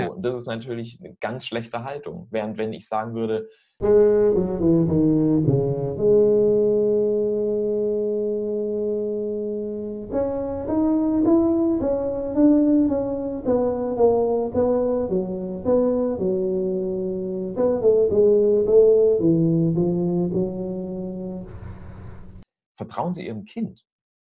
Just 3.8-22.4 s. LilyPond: \new Staff \with { instrumentName = "tuba" } { \time 4/4 \tempo 4 = 109 gis4 fis8 e8 dis4 cis4 | gis1~ | gis2.~ gis8 cis'8~ | cis'8 dis'4 e'4 cis'4 d'8~ |
d'8 cis'4 b4 ais4 b8~ | b8 fis4 b4 fis4.~ | fis4 b8 a8 gis4 a4 | e4 f4 fis2 | }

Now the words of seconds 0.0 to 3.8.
Ja. Und das ist natürlich eine ganz schlechte Haltung. Während wenn ich sagen würde,